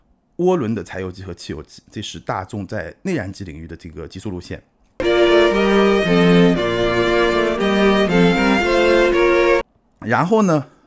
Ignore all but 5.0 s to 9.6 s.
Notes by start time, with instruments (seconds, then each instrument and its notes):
5.00 cello A#3, viola F4, violin A#4 D5
5.27 cello A3
5.50 cello G3, viola G4, violin D#5
6.04 cello F3, viola C4, violin A4
6.55 cello A#2, viola A#3, violin F4 D5
7.07 cello A#3
7.32 cello A3
7.56 cello G3, violin G4 D#5
8.06 cello F3, viola C4, violin A4 F5
8.35 cello G3, violin A#4
8.58 cello A3, viola F4, violin C5
9.12 cello A#3, violin A#4 C#5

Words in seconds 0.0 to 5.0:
涡轮的柴油机和汽油机，这是大众在内燃机领域的这个技术路线。